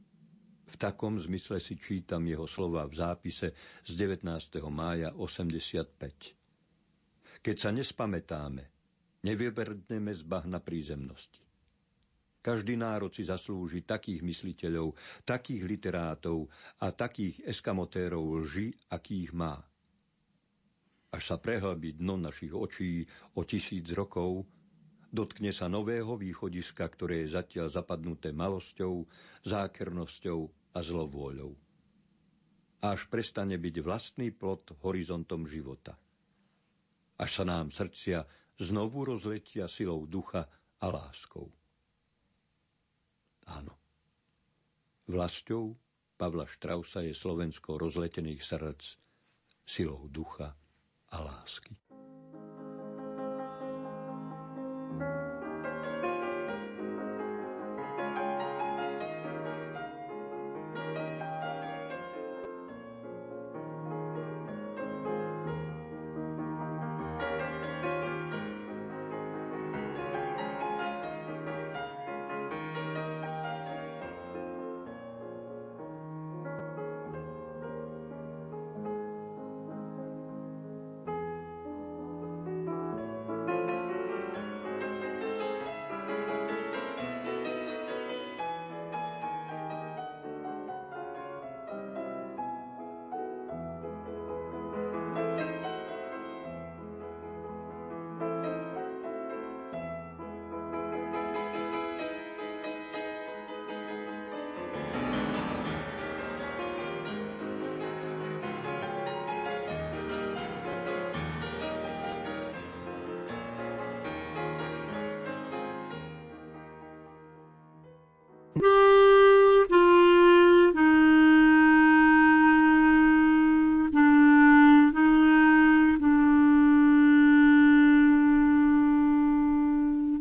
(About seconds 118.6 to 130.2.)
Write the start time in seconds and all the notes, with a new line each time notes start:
118.60 G4
119.69 F4
120.73 D#4
123.92 D4
124.92 D#4
125.99 D4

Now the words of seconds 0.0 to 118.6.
V takom zmysle si čítam jeho slova v zápise z 19. mája 85. Keď sa nespamätáme, nevybrdneme z bahna prízemnosti. Každý národ si zaslúži takých mysliteľov, takých literátov a takých eskamotérov lži, akých má. Až sa prehlbí dno našich očí o tisíc rokov, dotkne sa nového východiska, ktoré je zatiaľ zapadnuté malosťou, zákernosťou a zlovôľou. Až prestane byť vlastný plot horizontom života. Až sa nám srdcia znovu rozletia silou ducha a láskou. Áno. Vlastou Pavla Štrausa je Slovensko rozletených srdc silou ducha a lásky.